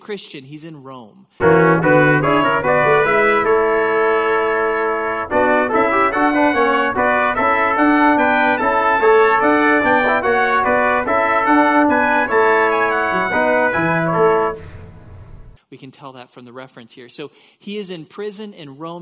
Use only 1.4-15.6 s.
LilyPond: <<
  \new Staff \with { instrumentName = "trumpet" } { \time 4/4 \tempo 4 = 146 fis'4 b'4 cis''4 d''4 | e''4 cis''2.~ | cis''4. d''4 e''4 fis''8~ | fis''4. d''4 e''4 fis''8~ |
fis''8 g''4 a''2 fis''8~ | fis''8 g''4 fis''4 d''4 e''8~ | e''8 fis''4 gis''4 a''4 gis''8 | fis''2 gis''8. cis''4~ cis''16 | }
  \new Staff \with { instrumentName = "trumpet" } { \time 4/4 cis'4 fis'4 gis'8 ais'8 b'4~ | b'4 a'2.~ | a'4. fis'4 e'4 a'8 | b'8 cis''4 b'4 a'4.~ |
a'8 b'4 a'4 cis''4 d''8~ | d''4. cis''4 b'4 a'8~ | a'4. b'4 cis''4.~ | cis''4 b'2 a'4 | }
  \new Staff \with { instrumentName = "trombone" } { \time 4/4 ais4 b4 e'4 fis'4 | e'1~ | e'4. d'4 a'8 g'8 fis'8 | d'8 cis'4 fis'4 e'4 d'8~ |
d'4. e'4 a'4.~ | a'8 d'8 e'8 fis'2 e'8~ | e'8 d'2 e'4.~ | e'4 dis'4 e'2 | }
  \new Staff \with { instrumentName = "tuba" } { \time 4/4 e4 d4 d'8 cis'8 b8 a8 | gis4 a2.~ | a4. b4 cis'4 d'8~ | d'8 ais4 b4 cis'4 d'8~ |
d'8 b4 cis'4 a4 d'8~ | d'8 b4 ais4 b4 cis'8~ | cis'8 d'4 b4 a4.~ | a8 fis8 b4 e4 a4 | }
>>